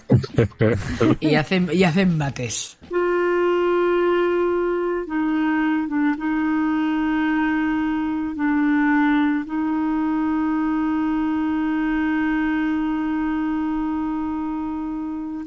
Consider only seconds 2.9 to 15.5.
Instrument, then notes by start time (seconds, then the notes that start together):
clarinet
2.90 F4
5.06 D#4
5.88 D4
6.17 D#4
8.35 D4
9.45 D#4